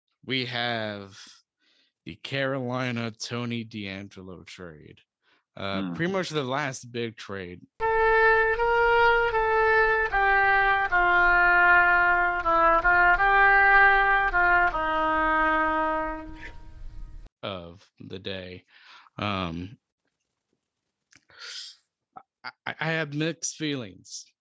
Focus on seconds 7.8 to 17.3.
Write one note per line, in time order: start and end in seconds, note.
7.80 8.57 A4
8.57 9.32 A#4
9.32 10.09 A4
10.11 10.88 G4
10.90 12.43 F4
12.43 12.81 E4
12.82 13.17 F4
13.17 14.31 G4
14.31 14.70 F4
14.72 16.26 D#4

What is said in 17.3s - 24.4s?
of the day. Um, I, I have mixed feelings